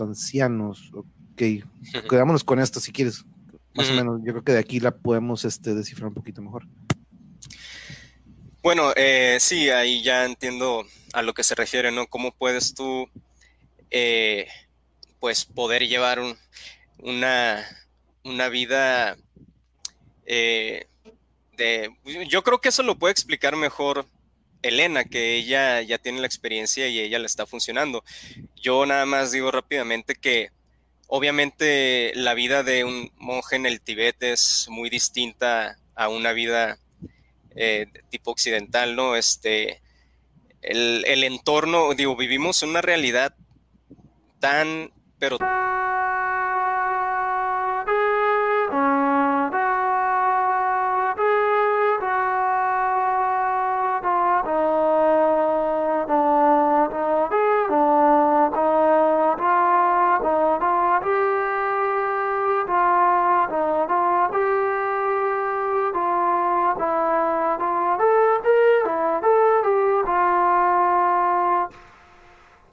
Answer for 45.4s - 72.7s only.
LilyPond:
\new Staff \with { instrumentName = "trombone" } { \time 4/4 \tempo 4 = 73 fis'2. gis'4 | cis'4 fis'2 gis'4 | fis'2~ fis'8 f'8 dis'4~ | dis'4 d'4 dis'8 gis'8 d'4 |
dis'4 f'4 dis'8 f'8 g'4~ | g'4 f'4 dis'8 f'8 g'4~ | g'4 f'4 e'4 f'8 a'8 | ais'8 e'8 a'8 g'8 f'2 | }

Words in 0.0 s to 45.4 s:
ancianos. Ok, quedámonos con esto si quieres. Más o menos, yo creo que de aquí la podemos este, descifrar un poquito mejor. Bueno, eh, sí, ahí ya entiendo a lo que se refiere, ¿no? ¿Cómo puedes tú, eh, pues, poder llevar una, una vida de... Yo creo que eso lo puede explicar mejor Elena, que ella ya tiene la experiencia y ella le está funcionando. Yo nada más digo rápidamente que obviamente la vida de un monje en el Tíbet es muy distinta a una vida eh, tipo occidental, ¿no? Este, el, entorno, digo, vivimos una realidad tan, pero